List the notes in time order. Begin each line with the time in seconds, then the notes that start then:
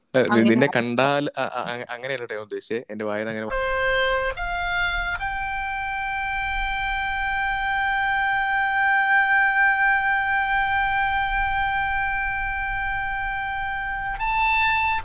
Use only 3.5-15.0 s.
3.50 C5
4.36 F5
5.19 G5
14.19 A5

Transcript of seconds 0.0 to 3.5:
നിന്നെ കണ്ടാൽ അങ്ങനെയല്ല ഞാൻ ഉദ്ദേശിച്ചത് എന്റെ വായന അങ്ങനെ